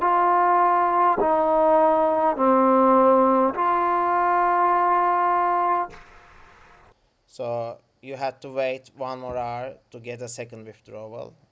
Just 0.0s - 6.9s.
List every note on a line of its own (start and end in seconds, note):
0.00 1.18 F4
1.19 2.36 D#4
2.36 3.53 C4
3.54 5.89 F4